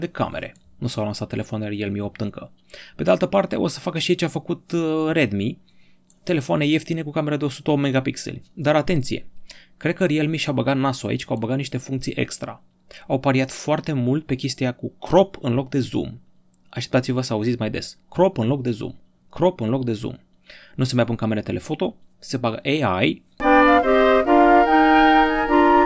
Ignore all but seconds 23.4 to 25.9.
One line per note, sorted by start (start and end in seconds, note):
23.40 23.82 B3
23.40 23.81 D4
23.40 23.81 D5
23.40 23.63 G5
23.66 23.83 F5
23.81 24.23 C4
23.81 24.24 G4
23.81 24.22 C5
23.81 24.24 D#5
24.24 24.65 D4
24.24 24.65 F4
24.24 25.85 A#4
24.24 24.65 F5
24.65 25.47 D#4
24.65 25.27 G5
25.28 25.48 G#5
25.47 25.85 D4
25.47 25.85 F4
25.47 25.85 A#5